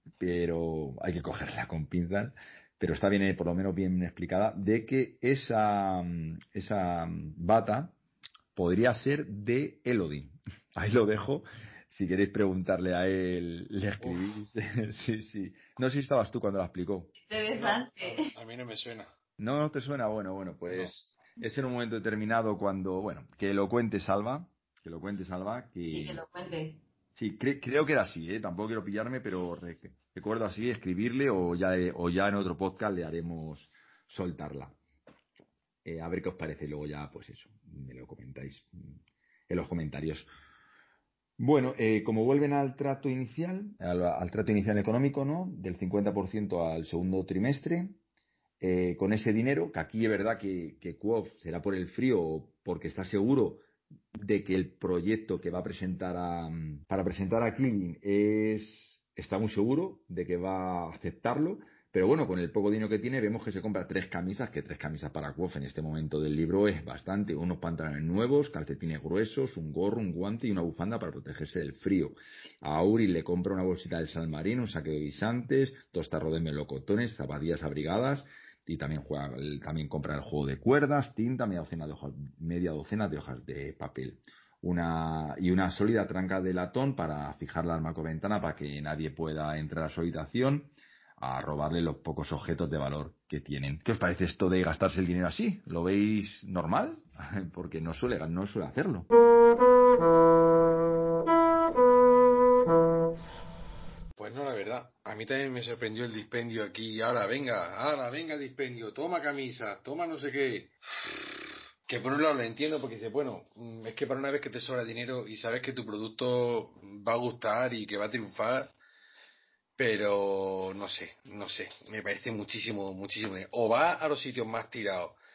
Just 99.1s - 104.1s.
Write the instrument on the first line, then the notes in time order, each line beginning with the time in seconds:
bassoon
99.10 A#3
99.57 B3
99.98 E3
101.25 E4
101.74 B3
102.65 E3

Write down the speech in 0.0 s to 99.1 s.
Pero hay que cogerla con pinzas, pero está bien, eh, por lo menos bien explicada, de que esa, esa bata podría ser de Elodie. Ahí lo dejo. Si queréis preguntarle a él, le escribís. sí, sí. No sé si estabas tú cuando la explicó. Interesante. a mí no me suena. No, no te suena. Bueno, bueno, pues es en un momento determinado cuando, bueno, que lo cuente Salva, que lo cuente Salva, que, sí, que lo cuente. Sí, creo que era así, ¿eh? tampoco quiero pillarme, pero recuerdo así escribirle o ya, o ya en otro podcast le haremos soltarla. a ver qué os parece. Luego ya, pues eso, me lo comentáis en los comentarios. Bueno, eh, como vuelven al trato inicial, al, trato inicial económico, ¿no? Del 50% al segundo trimestre, eh, con ese dinero, que aquí es verdad que, que será por el frío o porque está seguro de que el proyecto que va a presentar a, para presentar a Killing es, está muy seguro de que va a aceptarlo, pero bueno, con el poco dinero que tiene, vemos que se compra tres camisas, que tres camisas para Quof en este momento del libro es bastante. Unos pantalones nuevos, calcetines gruesos, un gorro, un guante y una bufanda para protegerse del frío. A Auri le compra una bolsita de sal marino, un saque de guisantes, dos tarros de melocotones, zapatillas abrigadas, y también juega, también compra el juego de cuerdas, tinta, media docena de hojas, media docena de hojas de papel. Una, y una sólida tranca de latón para fijar la arma con ventana para que nadie pueda entrar a su habitación a robarle los pocos objetos de valor que tienen. ¿Qué os parece esto de gastarse el dinero así? ¿Lo veis normal? Porque no suele, no suele hacerlo.